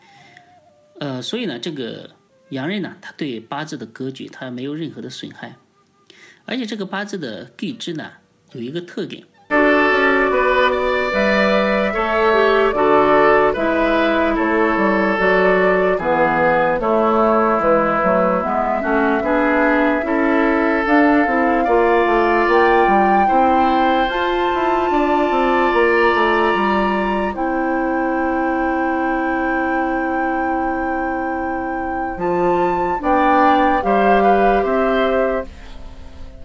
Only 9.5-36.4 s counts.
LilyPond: <<
  \new Staff \with { instrumentName = "flute" } { \time 4/4 \tempo 4 = 74 d''2 e''2 | d''4 e''4 cis''4 d''4 | b'4 cis''4 b'4 e''4~ | e''2 f''2 |
g''2 a''2 | ais''2 g''2~ | g''1 | a''4 g''4 f''4 e''4 | }
  \new Staff \with { instrumentName = "oboe" } { \time 4/4 a'4 b'8 d''4. cis''4 | a'4 b'4 a'2 | gis'4 e'2~ e'8 fis'8 | gis'4 a'2 d''4~ |
d''4 c''2 d''4~ | d''2 c''2~ | c''1~ | c''4 d''4 c''8 b'8 c''4 | }
  \new Staff \with { instrumentName = "clarinet" } { \time 4/4 fis'2 b'4 a'8 g'8 | fis'4 e'2 fis'4 | b4 a4 gis8 a8 b8 cis'8 | d'4 e'4 d'8 e'8 f'4~ |
f'4 e'4 f'2~ | f'2 e'2~ | e'1 | f'4 d'4 g'2 | }
  \new Staff \with { instrumentName = "bassoon" } { \time 4/4 d'8 cis'8 b4 g4 a4 | d4 gis4 a8 g8 fis4 | e4 a4 e8 fis8 gis8 a8 | b4 cis'4 d'8 c'8 ais8 a8 |
ais8 g8 c'4 f'8 e'8 d'8 c'8 | ais8 a8 g4 c'2~ | c'1 | f4 b4 g4 c'4 | }
>>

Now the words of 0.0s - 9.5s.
呃，所以呢，这个阳刃呢，它对八字的格局，它没有任何的损害，而且这个八字的地支呢，有一个特点，